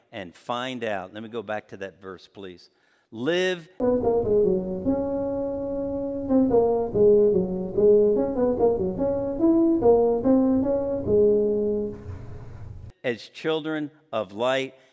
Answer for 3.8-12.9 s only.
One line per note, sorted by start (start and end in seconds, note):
3.80 4.01 B3
4.03 4.23 A#3
4.24 4.44 G#3
4.44 4.85 F#3
4.85 6.28 C#4
6.28 6.49 C4
6.50 6.91 A#3
6.93 7.32 G#3
7.32 7.73 F#3
7.76 8.15 G#3
8.15 8.35 C#4
8.35 8.56 B3
8.59 8.77 A#3
8.77 8.97 F#3
8.97 9.39 C#4
9.39 9.80 E4
9.81 10.23 A#3
10.23 10.62 C4
10.62 11.03 C#4
11.05 11.88 G#3